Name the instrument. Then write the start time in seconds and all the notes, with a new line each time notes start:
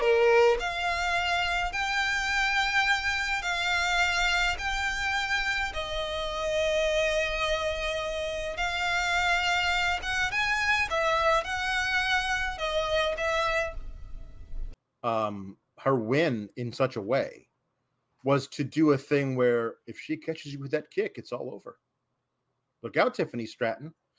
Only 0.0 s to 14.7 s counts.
violin
0.00 A#4
0.59 F5
1.72 G5
3.42 F5
4.58 G5
5.73 D#5
8.57 F5
10.02 F#5
10.31 G#5
10.90 E5
11.44 F#5
12.58 D#5
13.17 E5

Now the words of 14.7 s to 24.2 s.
um her win in such a way was to do a thing where if she catches you with that kick, it's all over. Look out, Tiffany Stratton.